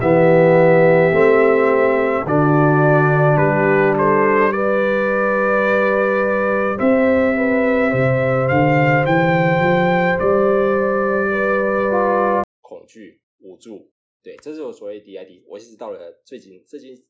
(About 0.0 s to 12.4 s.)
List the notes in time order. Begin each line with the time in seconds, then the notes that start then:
0.00 E3 B3 G4 E5
1.12 A3 C4
2.25 D3 D4 F#4 D5
3.36 G3 G4 B4
3.97 A4 C5
4.52 G4 B4 D5
6.77 C4 C5 E5
7.36 B4
7.90 C3 C5
8.48 D3 F5
9.04 E3 G5
9.59 F3
10.19 G3 D5
11.31 B4
11.90 F4